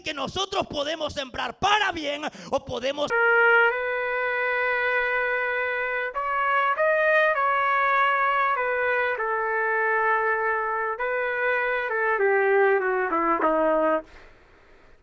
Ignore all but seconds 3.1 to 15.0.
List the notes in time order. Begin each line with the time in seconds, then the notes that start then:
3.10 A#4
3.71 B4
6.14 C#5
6.76 D#5
7.35 C#5
8.56 B4
9.18 A4
10.98 B4
11.89 A4
12.19 G4
12.79 F#4
13.11 E4
13.42 D#4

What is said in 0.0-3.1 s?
que nosotros podemos sembrar para bien o podemos